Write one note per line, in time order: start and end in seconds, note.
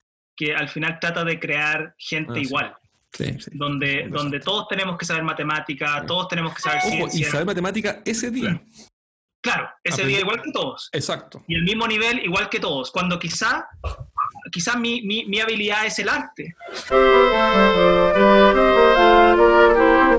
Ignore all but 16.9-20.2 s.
16.90 17.10 C4
16.90 17.27 G4
16.90 18.14 C5
16.90 17.72 E5
17.11 17.32 B3
17.27 17.52 A3
17.27 18.10 A4
17.52 17.72 G3
17.72 18.13 F3
17.72 18.55 D5
18.14 18.52 G3
18.14 18.95 G4
18.14 18.54 B4
18.52 18.73 C4
18.52 19.36 C5
18.52 18.95 D#5
18.74 18.95 A#3
18.95 19.37 A3
18.95 19.75 F4
18.95 19.36 F5
19.36 19.98 A#3
19.36 19.69 A#4
19.36 19.77 D5
19.69 20.15 G4
19.69 19.74 A4
19.75 20.16 E4
19.75 20.18 C5
20.00 20.09 C4
20.09 20.18 A#3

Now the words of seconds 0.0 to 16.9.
que al final trata de crear gente Ah, igual, Sí, sí. donde, todos tenemos que saber matemática, todos tenemos que saber Ojo, y ciencia. saber matemática ese día. Claro, ese Aprender- día igual que todos. Exacto. Y el mismo nivel igual que todos. Cuando quizá, quizá mi, mi, mi habilidad es el arte.